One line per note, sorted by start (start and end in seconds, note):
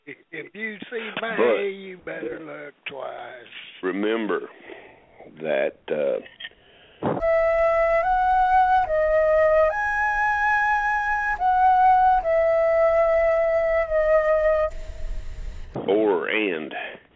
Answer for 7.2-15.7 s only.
7.20 8.03 E5
8.03 8.86 F#5
8.86 9.69 D#5
9.69 11.36 G#5
11.38 12.22 F#5
12.22 13.87 E5
13.87 14.70 D#5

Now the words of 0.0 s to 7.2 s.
if you see May, But- you better look twice. Remember that uh,